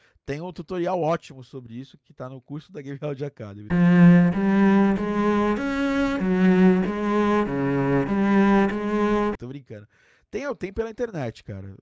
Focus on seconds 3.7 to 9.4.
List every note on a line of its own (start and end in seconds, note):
3.70 4.32 F3
4.33 4.96 G3
4.97 5.57 G#3
5.57 6.19 C#4
6.19 6.82 F#3
6.86 7.46 G#3
7.46 8.06 C#3
8.06 8.69 G3
8.70 9.32 G#3